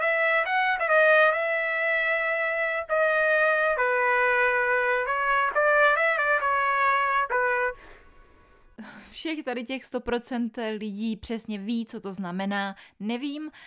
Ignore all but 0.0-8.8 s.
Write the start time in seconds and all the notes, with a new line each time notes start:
0.00 E5
0.45 F#5
0.79 E5
0.88 D#5
1.32 E5
2.89 D#5
3.77 B4
5.06 C#5
5.54 D5
5.96 E5
6.17 D5
6.40 C#5
7.30 B4